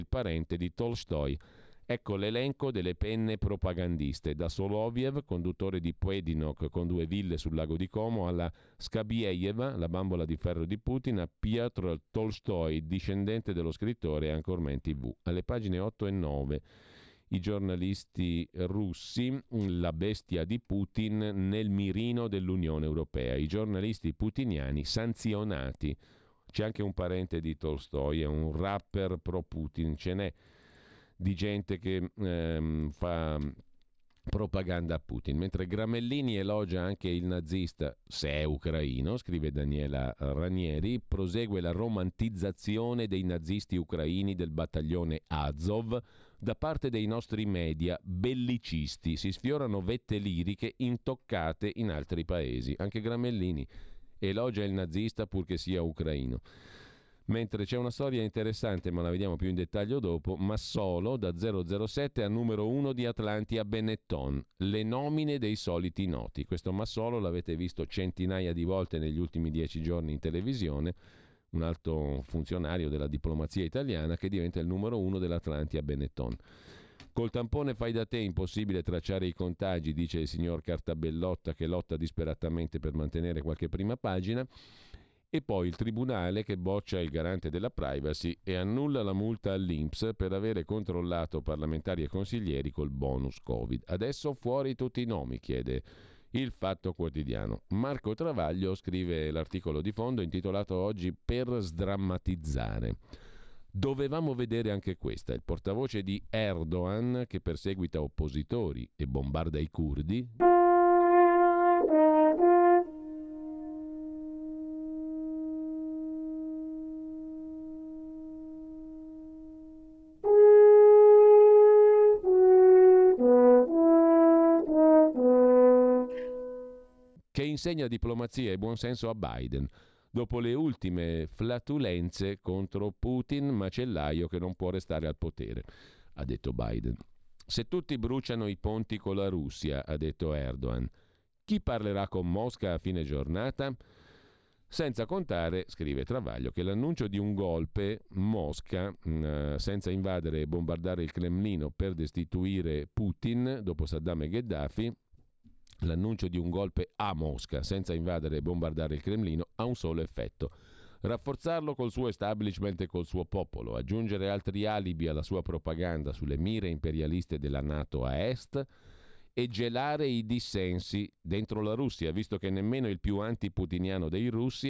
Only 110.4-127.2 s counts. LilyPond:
\new Staff \with { instrumentName = "horn" } { \time 4/4 \tempo 4 = 122 f'2. dis'4 | f'4 dis'2.~ | dis'1~ | dis'1~ |
dis'1 | gis'1 | fis'2 b4 e'4~ | e'4 dis'4 b2 | }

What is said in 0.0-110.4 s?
il parente di Tolstoi. Ecco l'elenco delle penne propagandiste, da Soloviev, conduttore di Puedinok con due ville sul lago di Como, alla Skabieyeva, la bambola di ferro di Putin, a Piotr Tolstoi, discendente dello scrittore, ancora in tv. Alle pagine 8 e 9 i giornalisti russi, la bestia di Putin nel mirino dell'Unione Europea, i giornalisti putiniani sanzionati. C'è anche un parente di Tolstoi, è un rapper pro Putin, ce n'è di gente che ehm, fa propaganda a Putin, mentre Gramellini elogia anche il nazista, se è ucraino, scrive Daniela Ranieri, prosegue la romantizzazione dei nazisti ucraini del battaglione Azov da parte dei nostri media bellicisti, si sfiorano vette liriche intoccate in altri paesi, anche Gramellini elogia il nazista purché sia ucraino. Mentre c'è una storia interessante, ma la vediamo più in dettaglio dopo, Massolo da 007 a numero 1 di Atlanti a Benetton, le nomine dei soliti noti. Questo Massolo l'avete visto centinaia di volte negli ultimi dieci giorni in televisione, un alto funzionario della diplomazia italiana che diventa il numero 1 dell'Atlanti a Benetton. Col tampone fai da te impossibile tracciare i contagi, dice il signor Cartabellotta che lotta disperatamente per mantenere qualche prima pagina e poi il tribunale che boccia il garante della privacy e annulla la multa all'Inps per avere controllato parlamentari e consiglieri col bonus Covid. Adesso fuori tutti i nomi, chiede il Fatto Quotidiano. Marco Travaglio scrive l'articolo di fondo intitolato oggi Per sdrammatizzare. Dovevamo vedere anche questa, il portavoce di Erdogan che perseguita oppositori e bombarda i curdi,